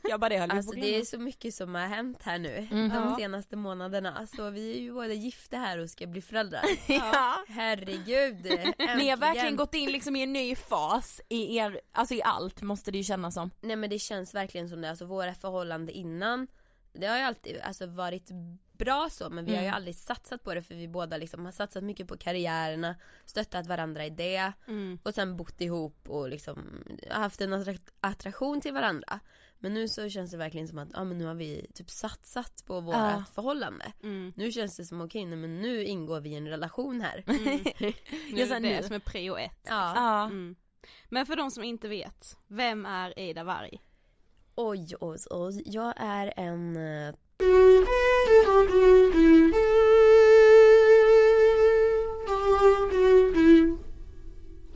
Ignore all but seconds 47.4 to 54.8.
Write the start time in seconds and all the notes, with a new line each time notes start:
47.40 F#4
47.86 B4
48.27 A4
48.45 G4
48.68 F#4
49.12 E4
49.52 A4
52.26 G4
52.91 F#4
53.34 E4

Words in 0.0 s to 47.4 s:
Jag bara det höll Alltså det är så mycket som har hänt här nu Mhm. de senaste månaderna. Så vi är ju båda gifta här och ska bli föräldrar. Ja. Herregud, Ni har äntligen. verkligen gått in liksom i en ny fas i er, alltså i allt måste det ju kännas som. Nej men det känns verkligen som det, alltså våra förhållande innan Det har ju alltid alltså, varit bra så men vi har ju aldrig satsat på det för vi båda liksom har satsat mycket på karriärerna Stöttat varandra i det och sen bott ihop och liksom haft en attrakt- attraktion till varandra Men nu så känns det verkligen som att, ja men nu har vi typ satsat på vårt Ja. förhållande Nu känns det som okej, nej men nu ingår vi i en relation här Nu är det det som är prio ett. Ja, Ja. Mm. Men för de som inte vet, vem är Ida Varg? Oj, oj, oj. Jag är en, eh,